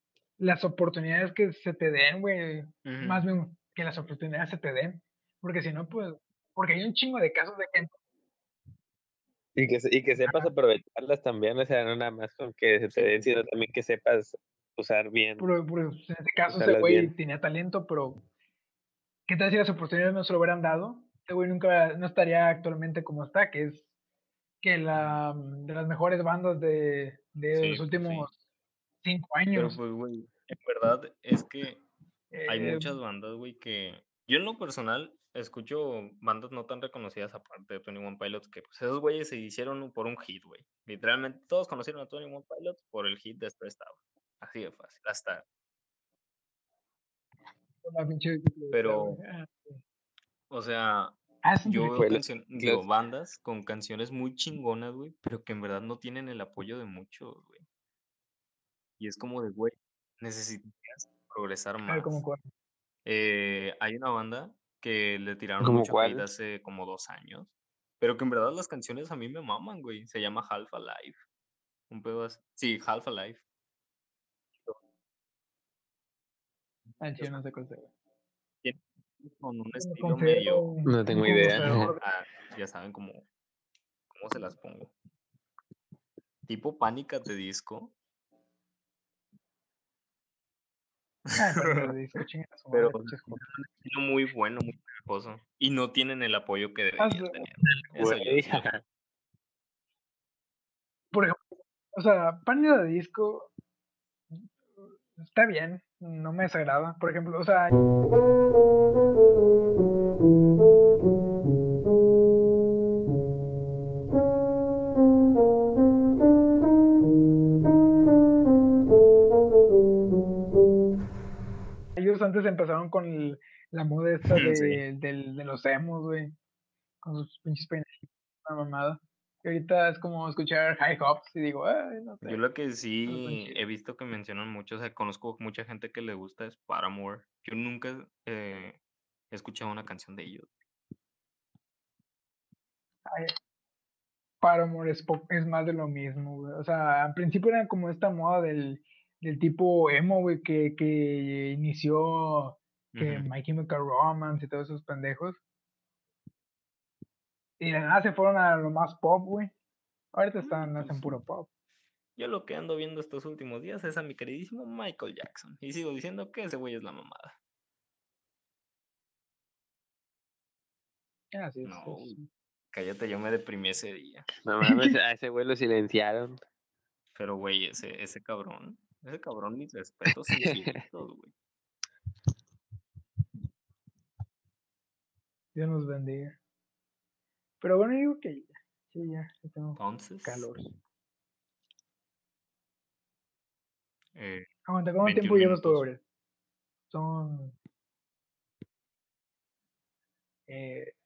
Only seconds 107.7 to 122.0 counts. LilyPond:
\new Staff \with { instrumentName = "tuba" } { \time 4/4 \tempo 4 = 145 b,4 b4 ais4 b8 a8 | gis4 fis4 e4 a4 | fis4 cis4 gis2~ | gis4 cis2~ cis8 cis'8~ |
cis'4. c'4 ais4 c'8~ | c'8 d'4 dis'4 dis4. | dis'4 d'4 c'4 a4 | ais8 a8 g4 fis4 g4 | }